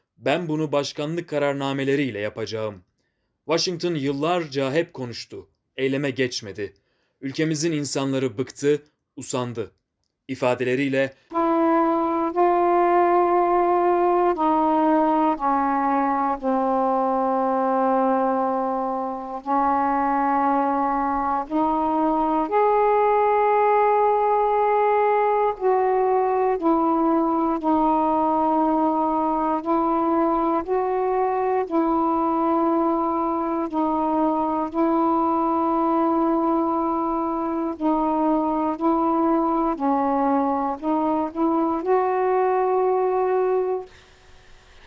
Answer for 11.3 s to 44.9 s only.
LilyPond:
\new Staff \with { instrumentName = "saxophone" } { \time 4/4 \tempo 4 = 59 e'4 f'2 dis'4 | cis'4 c'2. | cis'2 dis'4 gis'4~ | gis'2 fis'4 e'4 |
dis'2 e'4 fis'4 | e'2 dis'4 e'4~ | e'2 dis'4 e'4 | cis'4 dis'8 e'8 fis'2 | }